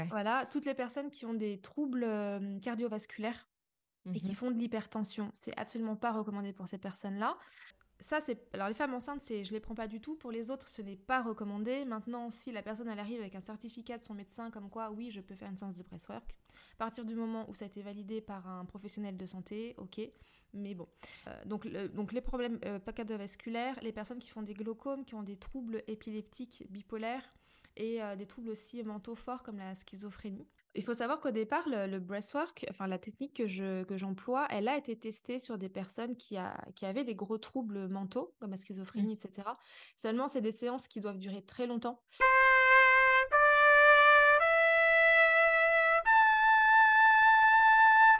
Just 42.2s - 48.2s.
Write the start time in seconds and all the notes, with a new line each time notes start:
42.20 C5
43.31 D5
44.39 E5
46.04 A5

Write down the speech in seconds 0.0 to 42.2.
Voilà, toutes les personnes qui ont des troubles euh, cardiovasculaires et qui mhm. font de l'hypertension, c'est absolument pas recommandé pour ces personnes-là ça, c'est. Alors, les femmes enceintes, c'est... je les prends pas du tout. Pour les autres, ce n'est pas recommandé. Maintenant, si la personne, arrive avec un certificat de son médecin, comme quoi, oui, je peux faire une séance de breathwork, à partir du moment où ça a été validé par un professionnel de santé, ok. Mais bon. Euh, donc, donc, les problèmes euh, pas cardiovasculaires, les personnes qui font des glaucomes, qui ont des troubles épileptiques bipolaires et euh, des troubles aussi mentaux forts comme la schizophrénie. Il faut savoir qu'au départ, le, breathwork, enfin la technique que, je, que j'emploie, elle a été testée sur des personnes qui, a, qui avaient des gros troubles mentaux, comme la schizophrénie, mmh. etc. Seulement, c'est des séances qui doivent durer très longtemps